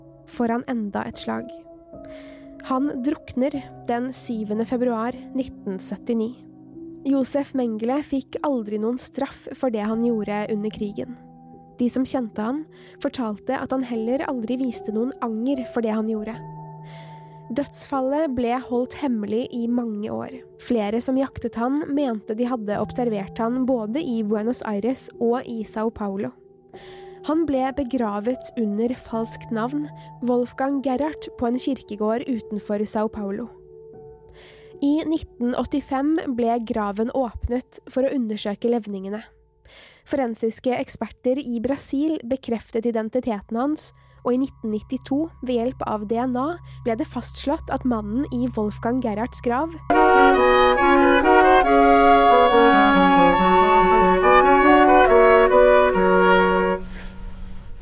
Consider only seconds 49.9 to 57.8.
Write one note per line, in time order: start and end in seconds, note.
49.90 50.14 D#4
49.90 50.76 F#4
49.90 50.33 A#4
49.90 50.36 F#5
50.14 50.35 C#4
50.33 50.77 B3
50.33 50.75 D#5
50.33 51.23 G#5
50.75 51.21 C#4
50.75 51.19 F4
50.75 50.97 C#5
51.01 51.22 B4
51.19 51.62 D#4
51.19 51.62 F#4
51.19 51.43 A#4
51.19 51.63 F#5
51.43 51.64 C5
51.62 52.27 C#4
51.62 52.49 G#4
51.62 54.21 C#5
51.62 52.48 F5
52.29 52.50 B3
52.48 52.72 A#3
52.48 53.37 C#4
52.48 52.90 F#5
52.72 52.93 G#3
52.93 53.15 F#3
52.93 53.31 G#5
53.15 53.37 F3
53.31 54.17 A5
53.37 53.59 F#3
53.37 56.80 F#4
53.60 53.81 G#3
53.81 53.90 F#3
53.90 54.00 A3
54.00 54.21 F#3
54.21 54.42 B3
54.21 54.43 D5
54.21 54.64 G#5
54.42 54.61 C#4
54.42 54.87 C#5
54.61 55.04 D4
54.61 55.06 F#5
54.87 55.08 B4
55.06 55.50 A#3
55.06 55.49 C#5
55.06 55.48 E5
55.49 55.92 B3
55.49 55.92 B4
55.49 55.92 D5
55.93 56.80 F#3
55.93 56.79 A#4
55.93 56.81 C#5